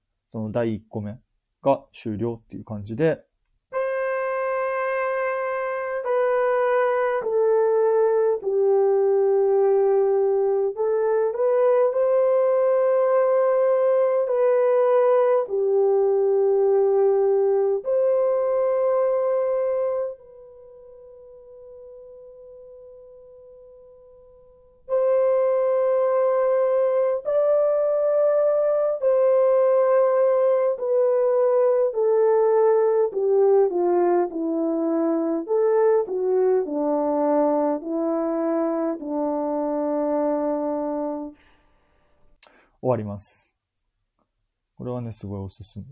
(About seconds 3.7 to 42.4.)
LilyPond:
\new Staff \with { instrumentName = "horn" } { \time 4/4 \tempo 4 = 51 c''2 b'4 a'4 | g'2 a'8 b'8 c''4~ | c''4 b'4 g'2 | c''2 b'2~ |
b'2 c''2 | d''4. c''4. b'4 | a'4 g'8 f'8 e'4 a'8 fis'8 | d'4 e'4 d'2 | }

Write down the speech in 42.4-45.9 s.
終わります。これはね、すごいおすすめ。